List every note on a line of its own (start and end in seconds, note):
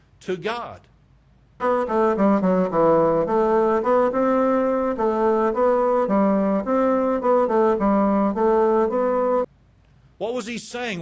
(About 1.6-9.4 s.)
1.60 1.85 B3
1.88 2.16 A3
2.16 2.41 G3
2.41 2.69 F#3
2.70 3.26 E3
3.26 3.82 A3
3.83 4.11 B3
4.11 4.95 C4
4.97 5.53 A3
5.53 6.07 B3
6.07 6.63 G3
6.65 7.21 C4
7.21 7.48 B3
7.48 7.75 A3
7.79 8.34 G3
8.34 8.89 A3
8.89 9.45 B3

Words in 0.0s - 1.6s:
to God.